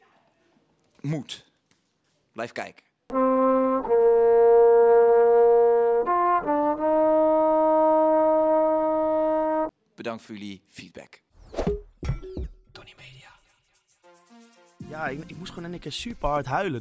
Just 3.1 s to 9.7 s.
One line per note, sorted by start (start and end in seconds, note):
3.10 3.83 C4
3.86 6.05 A#3
6.05 6.42 F4
6.43 6.77 D4
6.77 9.69 D#4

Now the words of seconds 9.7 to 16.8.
Bedankt voor jullie feedback. Tony Media. Ja, ik, ik moest gewoon één keer super hard huilen.